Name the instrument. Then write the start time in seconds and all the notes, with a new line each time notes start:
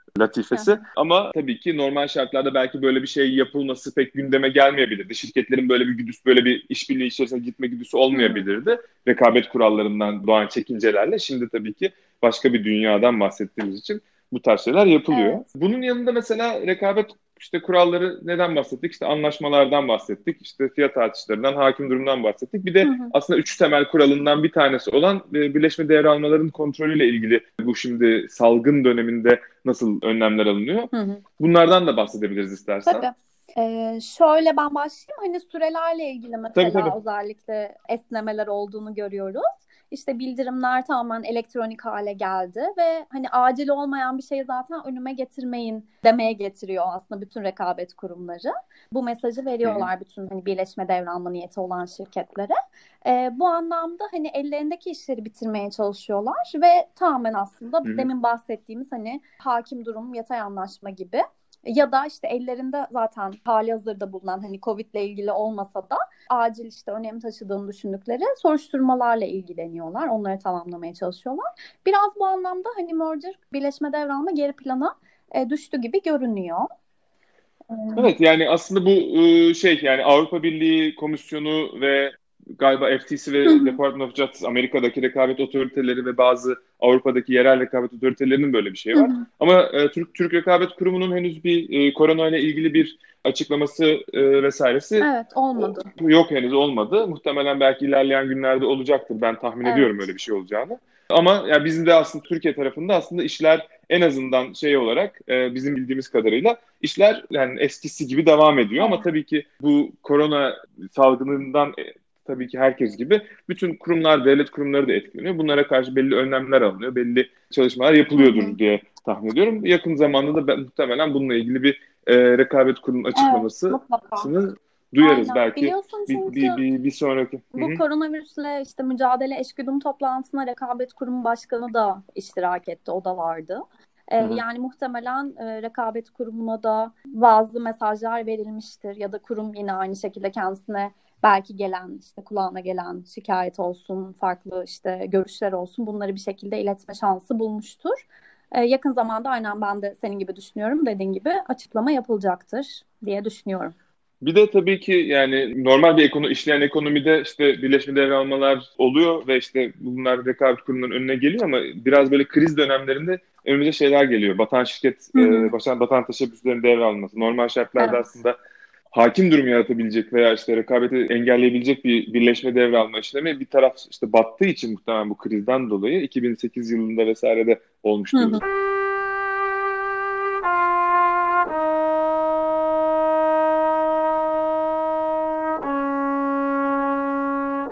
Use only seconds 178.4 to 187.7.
trombone
178.41 G4
180.43 F4
181.48 D#4
185.63 C#4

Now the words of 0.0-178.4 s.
latifesi. Hı. Ama tabii ki normal şartlarda belki böyle bir şey yapılması pek gündeme gelmeyebilirdi. Şirketlerin böyle bir güdüs, böyle bir işbirliği içerisine gitme güdüsü olmayabilirdi. Hı. Rekabet kurallarından doğan çekincelerle. Şimdi tabii ki başka bir dünyadan bahsettiğimiz için bu tarz şeyler yapılıyor. Evet. Bunun yanında mesela rekabet işte kuralları neden bahsettik? İşte anlaşmalardan bahsettik. İşte fiyat artışlarından, hakim durumdan bahsettik. Bir de hı hı. aslında üç temel kuralından bir tanesi olan e, birleşme değer almaların kontrolüyle ilgili bu şimdi salgın döneminde nasıl önlemler alınıyor? Hı hı. Bunlardan da bahsedebiliriz istersen. Tabii. Ee, şöyle ben başlayayım. Hani sürelerle ilgili mesela tabii, tabii. özellikle esnemeler olduğunu görüyoruz. İşte bildirimler tamamen elektronik hale geldi ve hani acil olmayan bir şeyi zaten önüme getirmeyin demeye getiriyor aslında bütün rekabet kurumları. Bu mesajı veriyorlar bütün hani birleşme devralma niyeti olan şirketlere. Ee, bu anlamda hani ellerindeki işleri bitirmeye çalışıyorlar ve tamamen aslında Hı-hı. demin bahsettiğimiz hani hakim durum yatay anlaşma gibi ya da işte ellerinde zaten hali hazırda bulunan hani Covid ile ilgili olmasa da acil işte önem taşıdığını düşündükleri soruşturmalarla ilgileniyorlar. Onları tamamlamaya çalışıyorlar. Biraz bu anlamda hani merger birleşme devralma geri plana e, düştü gibi görünüyor. Evet yani aslında bu ıı, şey yani Avrupa Birliği Komisyonu ve galiba FTC ve Hı-hı. Department of Justice Amerika'daki rekabet otoriteleri ve bazı Avrupa'daki yerel rekabet otoritelerinin böyle bir şey var. Hı-hı. Ama e, Türk Türk Rekabet Kurumu'nun henüz bir e, korona ile ilgili bir açıklaması e, vesairesi evet, olmadı. yok henüz olmadı. Muhtemelen belki ilerleyen günlerde olacaktır. Ben tahmin evet. ediyorum öyle bir şey olacağını. Ama yani bizim de aslında Türkiye tarafında aslında işler en azından şey olarak e, bizim bildiğimiz kadarıyla işler yani eskisi gibi devam ediyor. Evet. Ama tabii ki bu korona salgınından e, tabii ki herkes gibi bütün kurumlar, devlet kurumları da etkileniyor. Bunlara karşı belli önlemler alınıyor, belli çalışmalar yapılıyordur diye tahmin ediyorum. Yakın zamanda da ben, muhtemelen bununla ilgili bir e, rekabet kurumunun açıklamasını evet, duyarız Aynen. belki Biliyorsun çünkü bir, bir, bir, bir sonraki. Bu Hı-hı. koronavirüsle işte mücadele eşgüdüm toplantısına rekabet kurumu başkanı da iştirak etti. O da vardı. Ee, yani muhtemelen e, rekabet kurumuna da bazı mesajlar verilmiştir ya da kurum yine aynı şekilde kendisine belki gelen işte kulağına gelen şikayet olsun, farklı işte görüşler olsun bunları bir şekilde iletme şansı bulmuştur. Ee, yakın zamanda aynen ben de senin gibi düşünüyorum. Dediğin gibi açıklama yapılacaktır diye düşünüyorum. Bir de tabii ki yani normal bir ekonomi, işleyen ekonomide işte birleşme devralmalar oluyor ve işte bunlar rekabet kurumlarının önüne geliyor ama biraz böyle kriz dönemlerinde önümüze şeyler geliyor. Batan şirket, e, batan, batan teşebbüslerin devralması. Normal şartlarda evet. aslında hakim durum yaratabilecek veya işte rekabeti engelleyebilecek bir birleşme devralma işlemi bir taraf işte battığı için muhtemelen bu krizden dolayı 2008 yılında vesairede olmuştu hı hı.